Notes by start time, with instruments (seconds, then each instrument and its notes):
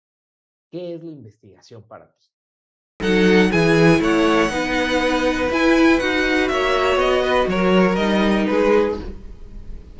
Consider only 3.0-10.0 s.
3.00 cello F#3, viola D#4, violin A4 F#5
3.51 cello E3, viola E4, violin G#4 G#5
4.00 cello A3, violin C#5 F#5
4.49 cello B3, viola D#4, violin B4
5.50 cello E4, viola E4, violin G#5
5.98 cello D#4, viola F#4, violin F#5
6.48 cello A#3, violin C#5 E5
6.96 cello B3, violin D#5
7.23 violin B4
7.47 cello F#3, violin A#4 C#5
7.95 cello G3, viola D#4, violin D#5
8.46 cello G#3, violin G#4 B4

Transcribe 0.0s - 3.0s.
¿qué es la investigación para ti?